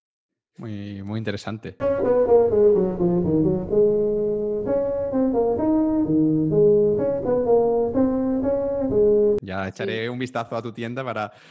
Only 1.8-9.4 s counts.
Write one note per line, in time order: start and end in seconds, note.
1.80 2.03 C#4
2.03 2.27 B3
2.27 2.50 A#3
2.50 2.74 G#3
2.74 2.98 F#3
2.99 3.23 F3
3.23 3.43 D#3
3.43 3.67 F#3
3.70 4.65 G#3
4.66 5.12 C#4
5.12 5.33 C4
5.33 5.57 A#3
5.58 6.05 D#4
6.05 6.50 D#3
6.50 6.97 G#3
6.98 7.21 C#4
7.25 7.45 B3
7.45 7.93 A#3
7.94 8.41 C4
8.42 8.89 C#4
8.90 9.37 G#3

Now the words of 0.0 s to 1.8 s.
Muy, muy interesante.